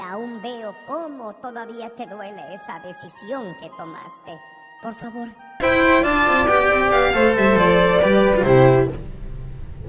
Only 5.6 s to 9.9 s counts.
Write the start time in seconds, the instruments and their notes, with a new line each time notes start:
5.60 double bass E4, cello E4, flute C5, violin G5
6.02 double bass D4, cello F4, flute D5, violin A5
6.27 double bass C4
6.46 double bass B3, cello G4, violin G5
6.69 double bass C4
6.90 double bass B3, violin F5
7.13 double bass A3, cello A4, flute C5
7.36 double bass G3, violin E5
7.54 double bass F3, violin D5
8.00 double bass G3, cello G4, flute B4
8.35 cello F4
8.42 double bass C3, cello E4, flute G4, violin C5